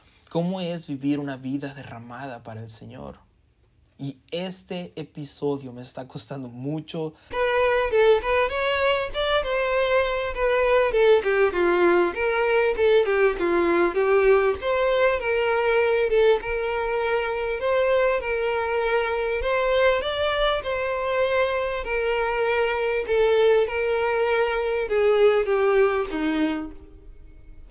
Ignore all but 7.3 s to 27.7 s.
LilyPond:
\new Staff \with { instrumentName = "violin" } { \time 4/4 \tempo 4 = 99 b'4 a'8 b'8 cis''4 d''8 c''8~ | c''4 b'4 a'8 g'8 f'4 | ais'4 a'8 g'8 f'4 g'4 | c''4 ais'4. a'8 ais'4~ |
ais'4 c''4 ais'2 | c''4 d''4 c''2 | ais'2 a'4 ais'4~ | ais'4 gis'4 g'4 dis'4 | }